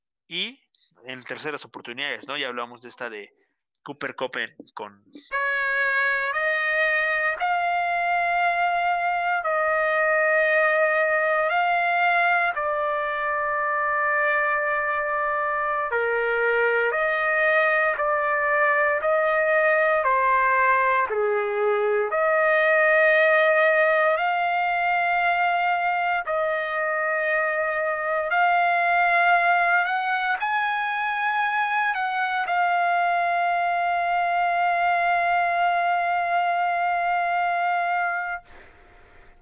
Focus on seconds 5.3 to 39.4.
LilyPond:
\new Staff \with { instrumentName = "trumpet" } { \time 4/4 \tempo 4 = 58 cis''4 dis''4 f''2 | dis''2 f''4 d''4~ | d''2~ d''16 ais'4 dis''8.~ | dis''16 d''4 dis''4 c''4 gis'8.~ |
gis'16 dis''2 f''4.~ f''16~ | f''16 dis''2 f''4. fis''16~ | fis''16 gis''4. fis''8 f''4.~ f''16~ | f''1 | }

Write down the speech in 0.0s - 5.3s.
y en terceras oportunidades, ¿no? Ya hablamos de esta de Cooper Copen con